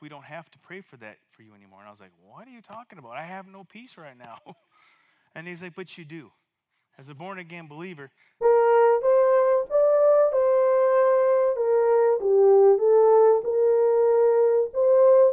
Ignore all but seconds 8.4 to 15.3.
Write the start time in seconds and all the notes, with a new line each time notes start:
8.41 A#4
9.01 C5
9.70 D5
10.32 C5
11.56 A#4
12.20 G4
12.78 A4
13.44 A#4
14.73 C5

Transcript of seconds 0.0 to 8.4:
we don't have to pray for that for you anymore. And I was like, What are you talking about? I have no peace right now. and he's like, But you do. As a born again believer,